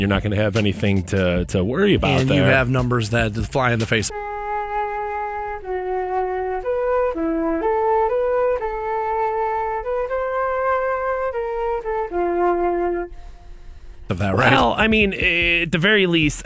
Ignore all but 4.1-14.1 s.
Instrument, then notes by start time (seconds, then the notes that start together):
flute
4.10 G#4
5.62 F#4
6.63 B4
7.14 E4
7.61 A4
8.08 B4
8.59 A4
9.83 B4
10.09 C5
11.32 A#4
11.84 A4
12.11 F4